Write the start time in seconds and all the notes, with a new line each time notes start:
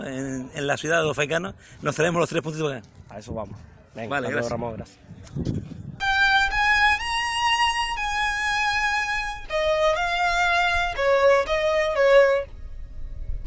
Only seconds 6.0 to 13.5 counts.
6.00 G5
6.50 G#5
6.99 A#5
7.96 G#5
9.49 D#5
9.95 F5
10.96 C#5
11.46 D#5
11.95 C#5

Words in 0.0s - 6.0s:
en, en la ciudad de Los Faicanos nos traemos los tres puntitos acá. A eso vamos. Venga, Vale, gracias. Ramón, gracias.